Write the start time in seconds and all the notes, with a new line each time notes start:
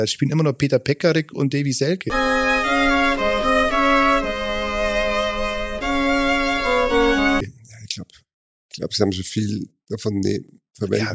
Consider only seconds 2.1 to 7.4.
2.10 C4 G#4 D#5 G#5
2.64 C#4 F5
2.89 C#5
3.16 G#3 C5 D#5
3.41 C4 D#5
3.70 C#4 C#5 E5
4.20 G#3 C5 D#5
5.80 C#4 C#5 F5
6.63 B3
6.89 A#3 C#4 F#5
7.16 G#3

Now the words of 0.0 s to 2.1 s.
Weil es spielen immer noch Peter Pekarik und Davy Selke.